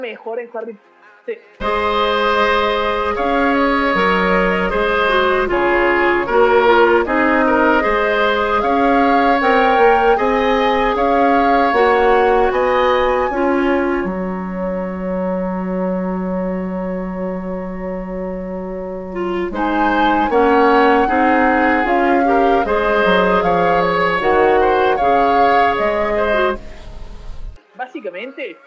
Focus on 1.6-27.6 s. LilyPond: <<
  \new Staff \with { instrumentName = "flute" } { \time 4/4 \tempo 4 = 77 dis''2 f''8 dis''4.~ | dis''4 cis''2 dis''4~ | dis''4 f''4 g''4 gis''4 | f''4 fis''4 gis''2 |
ais''1~ | ais''2. gis''4 | fis''2 f''4 dis''4 | f''8 cis''8 fis''4 f''4 dis''4 | }
  \new Staff \with { instrumentName = "oboe" } { \time 4/4 c''2 cis''2 | c''4 gis'4 ais'4 gis'8 ais'8 | c''4 cis''2 dis''4 | cis''2 dis''4 cis''4~ |
cis''1~ | cis''2. c''4 | cis''4 gis'4. ais'8 c''4 | cis''4. c''8 cis''4. c''8 | }
  \new Staff \with { instrumentName = "clarinet" } { \time 4/4 gis'2. ais'4 | gis'8 fis'8 f'4 fis'8 f'8 dis'4 | gis'2 ais'4 gis'4~ | gis'4 fis'2 f'4 |
fis'1~ | fis'2~ fis'8 f'8 dis'4 | cis'4 dis'4 f'8 g'8 gis'4~ | gis'4 fis'4 gis'4.~ gis'16 fis'16 | }
  \new Staff \with { instrumentName = "bassoon" } { \time 4/4 gis2 cis'4 fis4 | gis4 cis4 ais4 c'4 | gis4 cis'4 c'8 ais8 c'4 | cis'4 ais4 b4 cis'4 |
fis1~ | fis2. gis4 | ais4 c'4 cis'4 gis8 fis8 | f4 dis4 cis4 gis4 | }
>>